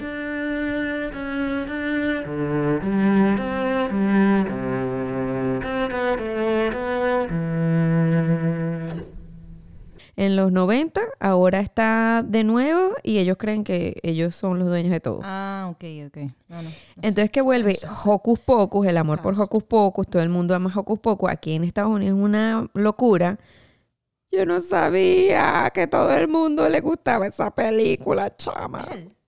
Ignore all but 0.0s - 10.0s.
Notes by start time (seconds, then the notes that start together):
0.00 D4
1.12 C#4
1.67 D4
2.25 D3
2.81 G3
3.37 C4
3.89 G3
4.49 C3
5.63 C4
5.90 B3
6.18 A3
6.72 B3
7.29 E3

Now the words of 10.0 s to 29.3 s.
en los 90, ahora está de nuevo y ellos creen que ellos son los dueños de todo. Ah, ok, ok. No. Entonces que vuelve Hocus Pocus, el amor por Hocus Pocus, todo el mundo ama Hocus Pocus, aquí en Estados Unidos es una locura. Yo no sabía que todo el mundo le gustaba esa película, chama.